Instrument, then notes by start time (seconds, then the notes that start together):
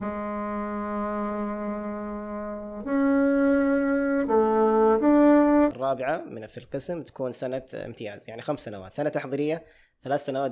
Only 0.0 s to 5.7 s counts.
bassoon
0.00 G#3
2.84 C#4
4.27 A3
4.99 D4